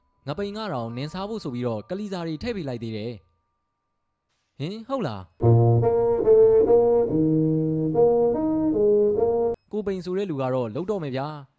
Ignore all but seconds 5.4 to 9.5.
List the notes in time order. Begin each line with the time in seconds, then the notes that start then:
5.41 A#2
5.81 A#3
6.24 A3
6.66 A#3
7.09 D#3
7.94 A#3
8.34 D#4
8.72 G#3
9.16 A#3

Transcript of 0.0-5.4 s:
ငပိန်ကတော့နင်းစားဖို့ဆိုပြီးတော့ကလီစာတွေထည့်ပေးလိုက်သေးတယ်ဟင်ဟုတ်လား